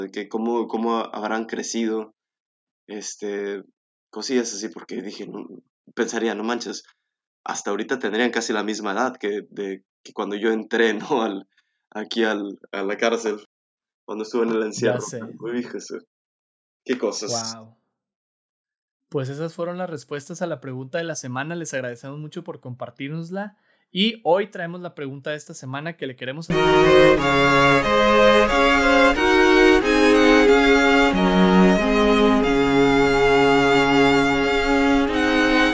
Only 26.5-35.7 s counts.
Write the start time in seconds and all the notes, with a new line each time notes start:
26.50 D#3 F#4 A#4 D#5
26.83 C5
27.17 C#3 G#4 C#5 F5
27.82 G#3 C5 D#5
28.47 C#4 C#5 F5
28.80 C5
29.14 D#4 F#4 A#4 F#5
29.80 C4 D#4 G#4 G#5
30.14 F#5
30.46 C#4 F5
31.12 F#3 A#4 D#5
31.76 G#3 C4 G#4
32.42 C#3 C#4 F5
34.43 C#4
35.08 C4 D#4 F#5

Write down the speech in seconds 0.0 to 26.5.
de que cómo, cómo habrán crecido, este, cosillas así, porque dije, pensaría, no manches, hasta ahorita tendrían casi la misma edad que, de, que cuando yo entré, ¿no? Al, aquí al, a la cárcel, cuando estuve en el encierro. Uy, Qué cosas. Wow. Pues esas fueron las respuestas a la pregunta de la semana. Les agradecemos mucho por compartirnosla. Y hoy traemos la pregunta de esta semana que le queremos